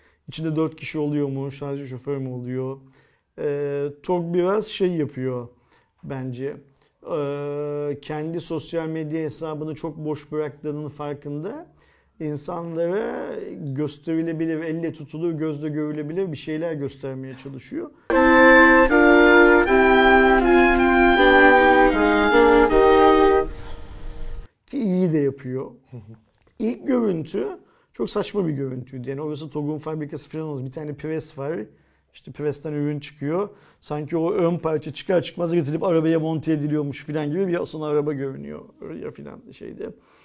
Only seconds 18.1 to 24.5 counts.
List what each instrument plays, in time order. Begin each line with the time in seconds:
18.10 bassoon C4, viola E4, flute C5, oboe A5
18.88 bassoon D4, viola F4, flute A#4, oboe F5
19.65 viola C4, bassoon E4, flute G4, oboe G5
20.40 flute F4, bassoon F4, oboe G#5
20.78 oboe G5
21.15 bassoon B3, viola D4, flute G4
21.55 viola D#4
21.90 bassoon G#3, flute G#4, oboe F5
22.31 bassoon A#3, viola D4
22.69 bassoon D#3, viola D#4, flute G4, oboe D#5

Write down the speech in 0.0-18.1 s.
İçinde 4 kişi oluyor mu, sadece şoför mü oluyor? Ee, TOG biraz şey yapıyor bence. Ee, kendi sosyal medya hesabını çok boş bıraktığının farkında. İnsanlara gösterilebilir, elle tutulur, gözle görülebilir bir şeyler göstermeye çalışıyor.